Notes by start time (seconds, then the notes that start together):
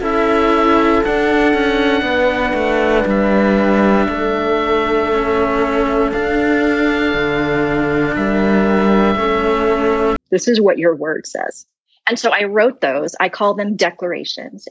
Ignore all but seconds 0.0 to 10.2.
0.00 C#4 E4 A4 E5
1.04 D4 F#5
1.53 C#4
2.01 B3 B4
2.53 A3
3.06 G3 E5
4.09 A3 A4
5.12 C#4
6.11 D4 F5
7.14 D3
8.15 G3 A#4 E5
9.14 A3 C#4 A4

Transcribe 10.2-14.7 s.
This is what your word says. And so I wrote those. I call them declarations.